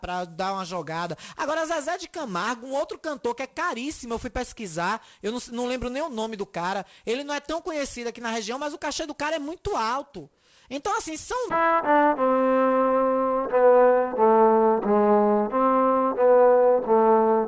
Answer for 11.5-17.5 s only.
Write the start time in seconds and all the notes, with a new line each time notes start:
11.50 E4
11.84 D4
12.16 C4
13.50 B3
14.15 A3
14.83 G#3
15.50 C4
16.15 B3
16.85 A3